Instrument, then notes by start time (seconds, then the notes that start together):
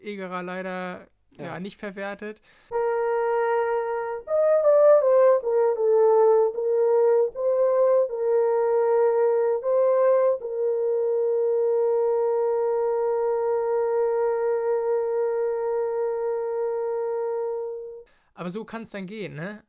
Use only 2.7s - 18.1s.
horn
2.71 A#4
4.27 D#5
4.64 D5
5.01 C5
5.42 A#4
5.76 A4
6.54 A#4
7.34 C5
8.09 A#4
9.62 C5
10.41 A#4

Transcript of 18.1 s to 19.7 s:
Aber so kann es dann gehen, ne?